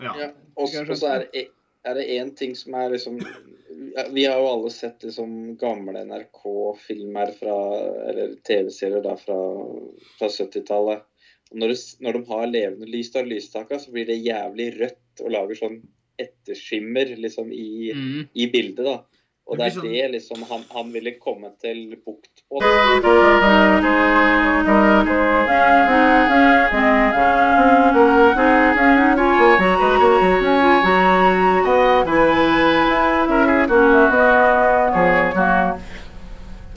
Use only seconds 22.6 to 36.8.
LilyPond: <<
  \new Staff \with { instrumentName = "flute" } { \time 4/4 \tempo 4 = 146 dis''4 d''4 dis''4 c''4~ | c''8 cis''8 dis''4 c''4 f''4 | fis''4 f''4 dis''4 f''4~ | f''4 fis''2 f''8 fis''8 |
gis''4 ais''2 gis''4 | ais''2 fis''4 gis''4~ | gis''2 e''4 fis''8 e''8 | dis''2 cis''2 | }
  \new Staff \with { instrumentName = "oboe" } { \time 4/4 b'4 ais'2 gis'4~ | gis'4 ais'4 gis'2~ | gis'1~ | gis'4 ais'4 gis'2 |
cis''4. b'8 cis''2~ | cis''2 dis''4 b'4~ | b'2 ais'8 gis'8 fis'4~ | fis'2 gis'4 fis'4 | }
  \new Staff \with { instrumentName = "clarinet" } { \time 4/4 gis'8 fis'8 f'4 dis'2~ | dis'2. cis'4 | dis'4 cis'4 c'4 cis'4~ | cis'2 dis'4 cis'8 dis'8 |
f'4 fis'2~ fis'8 f'8 | fis'2. e'4~ | e'2. cis'4 | b2. ais4 | }
  \new Staff \with { instrumentName = "bassoon" } { \time 4/4 gis4 ais8 gis8 g4 gis4~ | gis4 g4 gis4 cis'4 | c'4 cis'4 gis4 cis4 | c'4 ais4 c'4 cis'4~ |
cis'8 ais8 fis8 gis8 ais8 fis8 cis'4 | fis2 b4 e4~ | e4 e'4 cis'4 ais4 | b2 f4 fis4 | }
>>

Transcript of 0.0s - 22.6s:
Ja. Ja, og så er det er det én ting som er liksom Vi har jo alle sett liksom gamle NRK-filmer fra Eller TV-serier da fra, fra 70-tallet. Når, når de har levende lys av lystaka, så blir det jævlig rødt og lager sånn etterskimmer liksom i, Mm. i bildet. da. Og Det er det liksom han, han ville komme til bukt på.